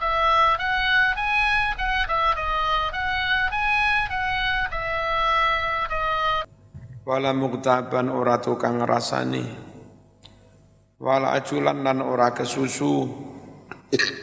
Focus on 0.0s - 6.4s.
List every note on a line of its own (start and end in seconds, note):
0.00 0.58 E5
0.58 1.16 F#5
1.16 1.74 G#5
1.78 2.07 F#5
2.07 2.35 E5
2.35 2.92 D#5
2.92 3.51 F#5
3.51 4.09 G#5
4.09 4.68 F#5
4.71 5.89 E5
5.89 6.45 D#5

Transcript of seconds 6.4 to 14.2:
Wala muktaban ora tukang rasani wala ajulan lan ora kesusu.